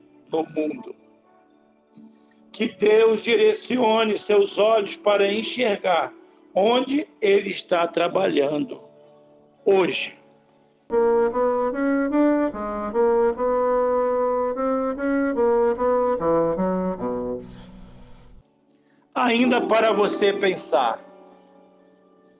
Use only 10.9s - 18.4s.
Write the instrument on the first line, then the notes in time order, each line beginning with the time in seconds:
bassoon
10.90 A#3
11.31 B3
11.71 C#4
12.10 D4
12.53 G#3
12.92 A#3
13.36 B3
14.55 C4
14.96 C#4
15.35 A#3
15.76 B3
16.19 E3
16.56 F#3
16.97 B2